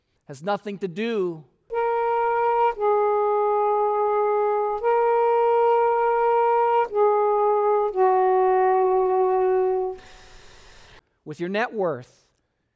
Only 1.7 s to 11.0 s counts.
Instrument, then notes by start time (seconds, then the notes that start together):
saxophone
1.70 A#4
2.75 G#4
4.80 A#4
6.90 G#4
7.90 F#4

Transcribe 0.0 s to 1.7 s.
has nothing to do